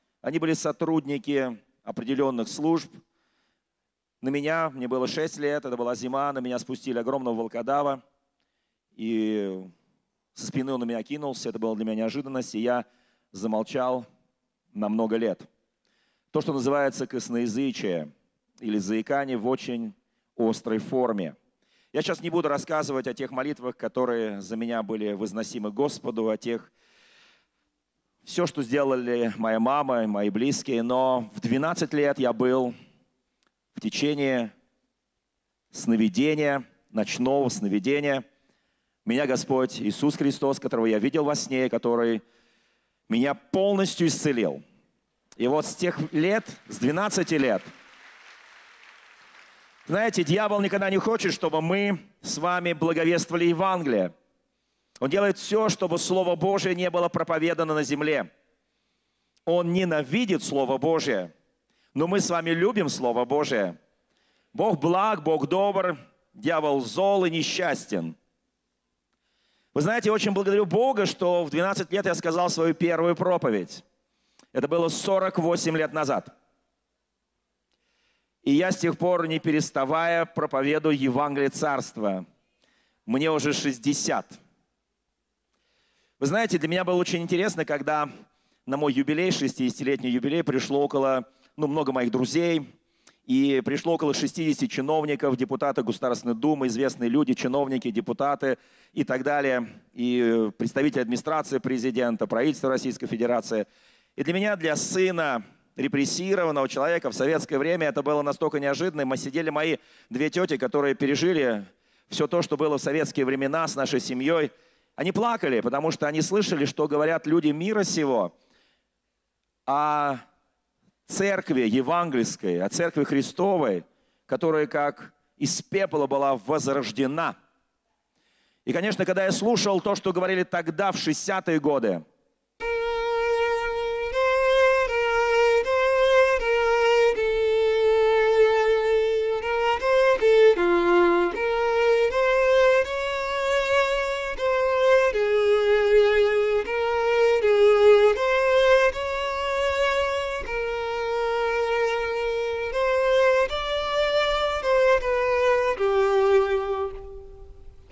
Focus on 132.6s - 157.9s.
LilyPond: \new Staff \with { instrumentName = "violin" } { \time 4/4 \tempo 4 = 79 ais'2 c''4 ais'4 | c''4 ais'4 a'2~ | a'4 ais'8 c''8 a'8 f'4 ais'8~ | ais'8 c''4 cis''2 c''8~ |
c''8 gis'2 ais'4 gis'8~ | gis'8 c''4 cis''2 ais'8~ | ais'2~ ais'8 c''4 d''8~ | d''4 c''8 b'4 g'4. | }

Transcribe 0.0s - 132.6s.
они были сотрудники определенных служб. На меня, мне было 6 лет, это была зима, на меня спустили огромного волкодава. И со спины он на меня кинулся, это было для меня неожиданность. И я замолчал на много лет. То, что называется косноязычие или заикание в очень острой форме. Я сейчас не буду рассказывать о тех молитвах, которые за меня были возносимы Господу, о тех, все, что сделали моя мама и мои близкие, но в 12 лет я был в течение сновидения, ночного сновидения. Меня Господь Иисус Христос, которого я видел во сне, который меня полностью исцелил. И вот с тех лет, с 12 лет, знаете, дьявол никогда не хочет, чтобы мы с вами благовествовали Евангелие. Он делает все, чтобы Слово Божие не было проповедано на земле. Он ненавидит Слово Божие. Но мы с вами любим Слово Божие. Бог благ, Бог добр, дьявол зол и несчастен– вы знаете, очень благодарю Бога, что в 12 лет я сказал свою первую проповедь. Это было 48 лет назад. И я с тех пор, не переставая, проповедую Евангелие Царства. Мне уже 60. Вы знаете, для меня было очень интересно, когда на мой юбилей, 60-летний юбилей, пришло около, ну, много моих друзей, и пришло около 60 чиновников, депутаты Государственной Думы, известные люди, чиновники, депутаты и так далее, и представители администрации президента, правительства Российской Федерации. И для меня, для сына репрессированного человека в советское время это было настолько неожиданно. Мы сидели мои две тети, которые пережили все то, что было в советские времена с нашей семьей, они плакали, потому что они слышали, что говорят люди мира сего о церкви евангельской, о церкви Христовой, которая как из пепла была возрождена. И, конечно, когда я слушал то, что говорили тогда, в 60-е годы,